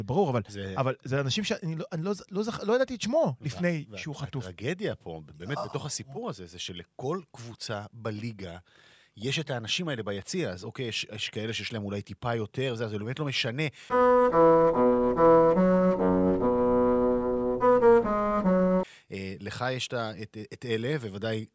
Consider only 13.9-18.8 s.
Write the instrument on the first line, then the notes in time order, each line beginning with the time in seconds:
bassoon
13.90 B3
14.31 E3
14.73 B2
15.15 E3
15.54 F#3
15.97 F#2
16.38 B2
17.59 B3
17.80 A#3
18.03 G#3
18.43 F#3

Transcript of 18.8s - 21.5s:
אה, לך יש את, את, את אלה, ובוודאי